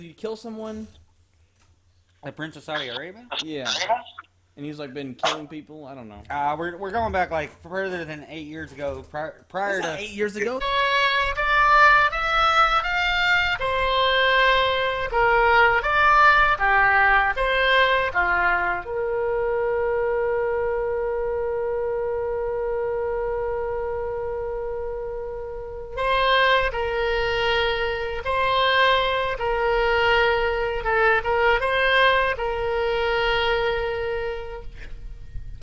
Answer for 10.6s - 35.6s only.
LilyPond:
\new Staff \with { instrumentName = "oboe" } { \time 4/4 \tempo 4 = 80 cis''4 d''4 e''4 f''4 | c''2 ais'4 d''4 | g'4 c''4 f'4 ais'4~ | ais'1~ |
ais'1~ | ais'8 c''4 ais'2 c''8~ | c''4 ais'2 a'8 ais'8 | c''4 ais'2. | }